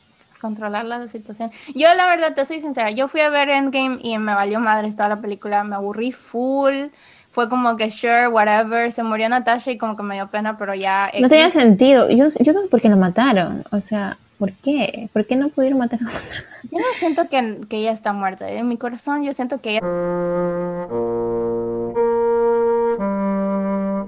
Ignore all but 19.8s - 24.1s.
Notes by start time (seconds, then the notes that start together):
19.80 F3
20.88 A#2
21.93 A#3
22.97 G3